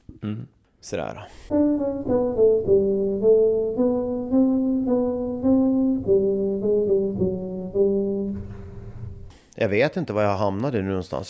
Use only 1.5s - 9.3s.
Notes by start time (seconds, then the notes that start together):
1.50 D4
1.77 C#4
2.08 B3
2.35 A3
2.66 G3
3.21 A3
3.76 B3
4.30 C4
4.86 B3
5.42 C4
6.06 G3
6.61 G#3
6.86 G3
7.18 F#3
7.73 G3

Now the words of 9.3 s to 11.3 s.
Jag vet inte var jag hamnade nu någonstans.